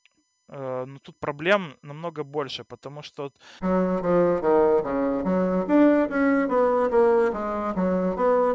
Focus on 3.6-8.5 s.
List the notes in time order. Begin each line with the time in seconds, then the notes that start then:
3.62 F#3
4.01 F3
4.41 D#3
4.83 C#3
5.24 F#3
5.67 D4
6.09 C#4
6.48 B3
6.90 A#3
7.33 G#3
7.75 F#3
8.16 B3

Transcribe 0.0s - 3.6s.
Э, но тут проблем намного больше, потому что